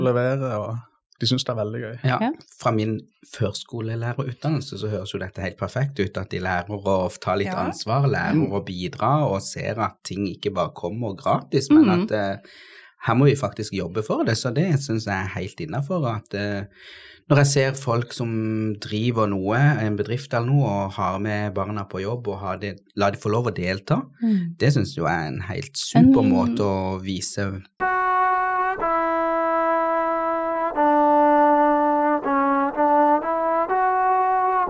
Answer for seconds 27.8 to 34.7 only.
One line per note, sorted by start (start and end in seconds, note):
27.80 28.78 F#4
28.80 30.75 E4
30.75 32.22 D4
32.24 32.73 C#4
32.74 33.21 D4
33.21 33.68 E4
33.68 34.67 F#4